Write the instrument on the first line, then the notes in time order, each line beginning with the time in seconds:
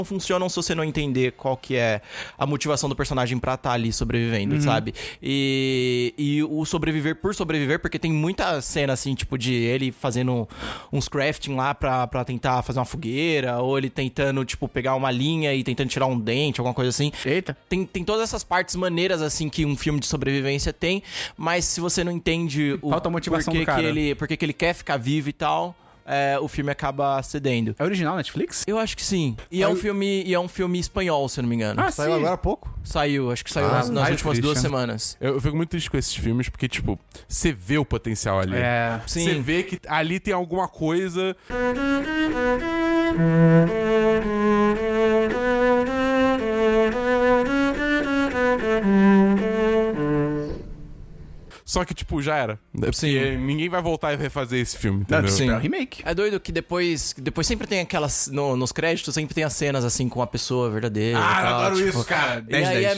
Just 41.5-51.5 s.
cello
41.50 B3
41.76 C#4
42.04 D#4
42.32 B3
42.60 E4
43.16 E3
43.67 A3
44.22 G#3
44.76 A3
45.32 B3
45.87 C4
46.39 A3
46.92 B3
47.46 C#4
47.77 D4
48.04 C#4
48.31 B3
48.60 A3
48.82 G3
49.40 A3
49.93 D3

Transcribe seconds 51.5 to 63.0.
só que, tipo, já era. Porque Sim. ninguém vai voltar e refazer esse filme, Não, entendeu? sim. É um remake. É doido que depois, depois sempre tem aquelas. no- nos créditos sempre tem as cenas assim com a pessoa verdadeira. Ah, eu tal, adoro tipo, isso, cara. E 10 aí 10.